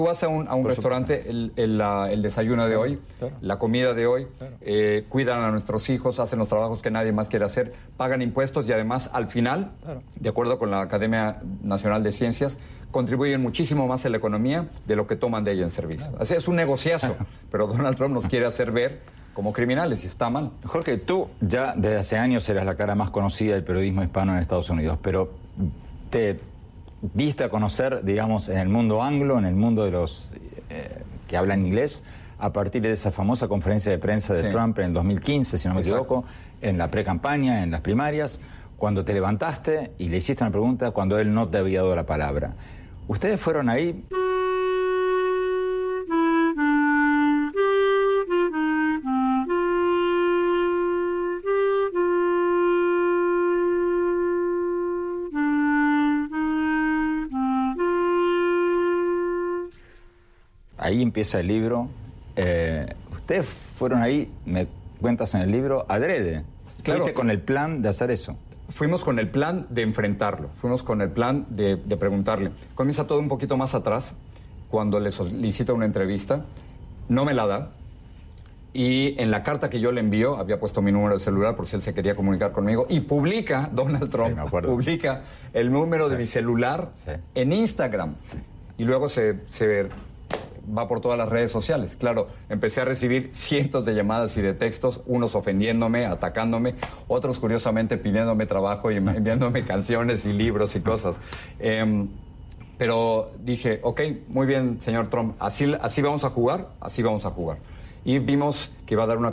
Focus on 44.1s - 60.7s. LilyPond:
\new Staff \with { instrumentName = "clarinet" } { \time 4/4 \tempo 4 = 123 fis'1 | e'4 d'2 g'4~ | g'8 f'8 dis'4 c'4 f'4~ | f'2. g'4 |
f'1~ | f'2. d'4~ | d'4 dis'2 c'4 | f'1 | }